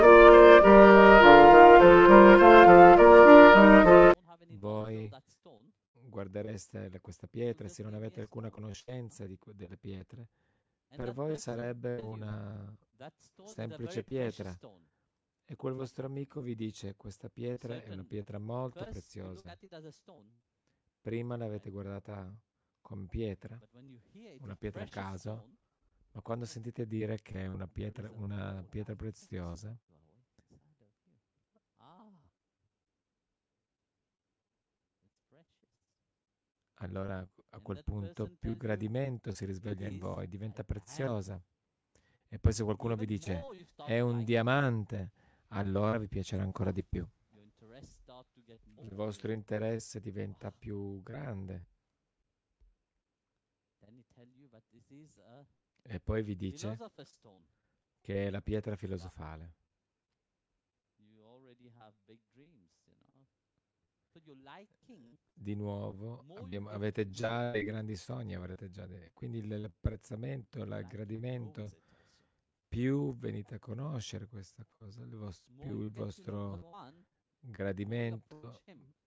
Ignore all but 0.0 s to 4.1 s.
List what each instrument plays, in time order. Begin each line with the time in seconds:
0.00 bassoon A#3, clarinet F4, oboe D5, flute D5
0.32 oboe C5
0.61 bassoon G3, clarinet G4, oboe A#4
0.93 flute D#5
1.19 bassoon D3, clarinet F4, flute F5
1.50 bassoon D#3
1.79 bassoon F3, oboe A4, flute C5
2.07 bassoon G3, oboe A#4
2.37 bassoon A3, oboe C5, flute F5
2.65 bassoon F3, oboe A4
2.97 bassoon A#3, oboe A#4, flute D5
3.24 bassoon D4
3.54 bassoon G3, clarinet D#4, flute D#5
3.83 bassoon F3, clarinet F4, oboe A4